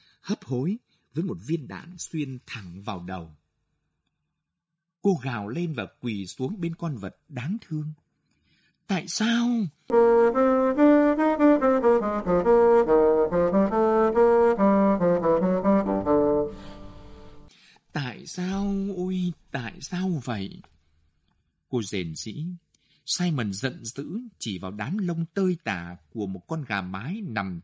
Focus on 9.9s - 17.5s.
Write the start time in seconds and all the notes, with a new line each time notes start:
9.90 A#3
10.32 C4
10.75 D4
11.17 D#4
11.38 D4
11.60 C4
11.81 A#3
12.00 G#3
12.25 F3
12.43 A#3
12.85 D#3
13.30 F3
13.51 G3
13.69 A3
14.13 A#3
14.57 G3
14.99 F3
15.20 E3
15.40 F#3
15.63 G3
15.84 G2
16.04 D3